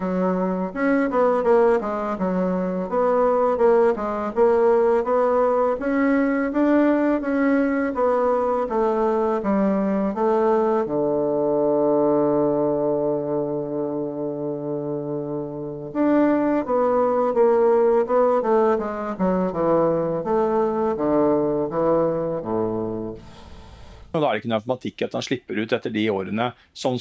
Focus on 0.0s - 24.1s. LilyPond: \new Staff \with { instrumentName = "bassoon" } { \time 4/4 \tempo 4 = 83 fis4 cis'8 b8 ais8 gis8 fis4 | b4 ais8 gis8 ais4 b4 | cis'4 d'4 cis'4 b4 | a4 g4 a4 d4~ |
d1~ | d2 d'4 b4 | ais4 b8 a8 gis8 fis8 e4 | a4 d4 e4 a,4 | }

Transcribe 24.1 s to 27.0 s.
og Da er det ikke noe automatikk at han slipper ut etter de årene, sånn